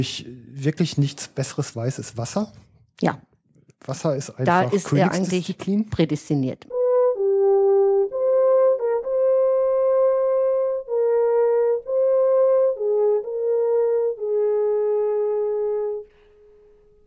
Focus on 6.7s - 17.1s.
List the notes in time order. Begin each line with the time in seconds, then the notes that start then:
6.70 B4
7.15 G4
8.11 C5
8.79 A#4
9.03 C5
10.87 A#4
11.85 C5
12.76 G#4
13.23 A#4
14.17 G#4